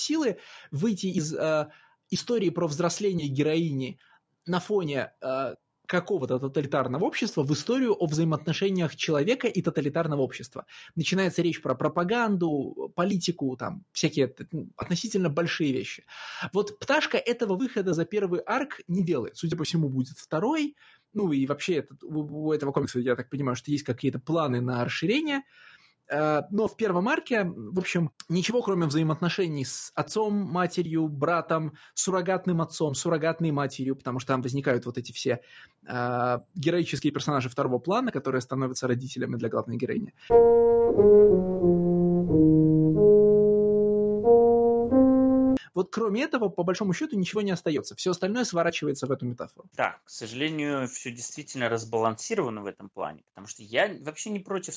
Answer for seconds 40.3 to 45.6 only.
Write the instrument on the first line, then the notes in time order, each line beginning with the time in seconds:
tuba
40.30 A#3
40.96 G#3
41.29 F#3
41.61 F3
42.29 D#3
42.94 G#3
44.23 A#3
44.91 C4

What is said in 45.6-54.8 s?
Вот кроме этого, по большому счету, ничего не остается. Все остальное сворачивается в эту метафору. Да, к сожалению, все действительно разбалансировано в этом плане, потому что я вообще не против